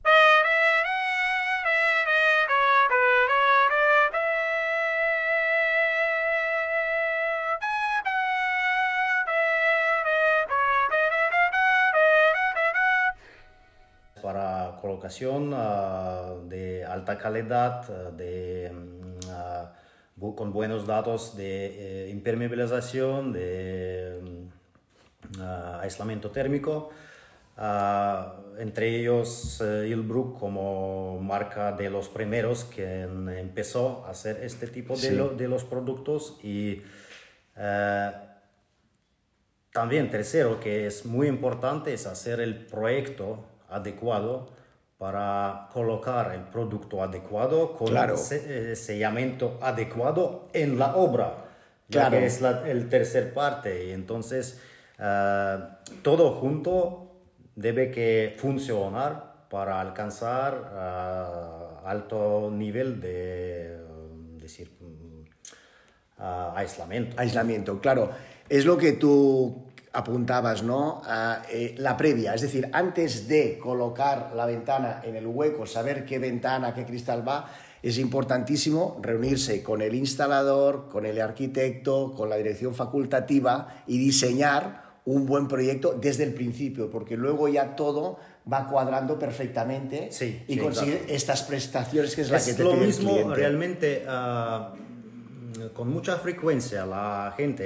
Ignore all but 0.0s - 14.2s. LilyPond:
\new Staff \with { instrumentName = "trumpet" } { \time 4/4 \tempo 4 = 146 dis''4 e''4 fis''2 | e''4 dis''4 cis''4 b'4 | cis''4 d''4 e''2~ | e''1~ |
e''2~ e''8 gis''4 fis''8~ | fis''2~ fis''8 e''4.~ | e''8 dis''4 cis''4 dis''8 e''8 f''8 | fis''4 dis''4 fis''8 e''8 fis''4 | }